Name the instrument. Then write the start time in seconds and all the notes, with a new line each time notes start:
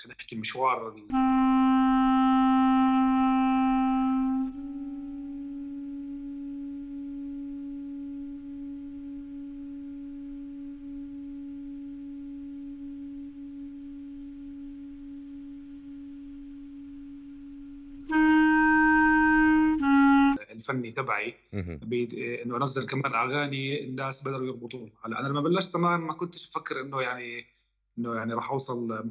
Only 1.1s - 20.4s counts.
clarinet
1.10 C4
4.49 C#4
18.09 D#4
19.78 C#4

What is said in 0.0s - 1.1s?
خلينا نحكي المشوار